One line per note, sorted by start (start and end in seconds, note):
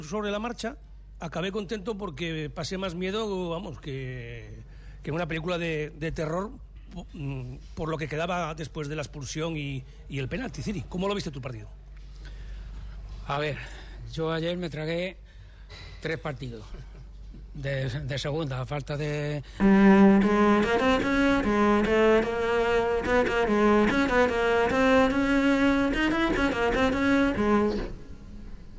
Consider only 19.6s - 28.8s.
19.60 20.21 G3
20.23 20.63 G#3
20.63 20.79 A#3
20.79 21.00 C4
21.02 21.43 C#4
21.44 21.84 G#3
21.85 22.23 A3
22.23 23.04 A#3
23.05 23.26 B3
23.27 23.47 A#3
23.47 23.88 G#3
23.90 24.09 C#4
24.09 24.29 B3
24.29 24.70 A#3
24.70 25.10 C4
25.10 25.92 C#4
25.94 26.11 D#4
26.11 26.31 E4
26.36 26.52 C#4
26.52 26.72 A#3
26.74 26.92 C4
26.92 27.33 C#4
27.36 27.77 G#3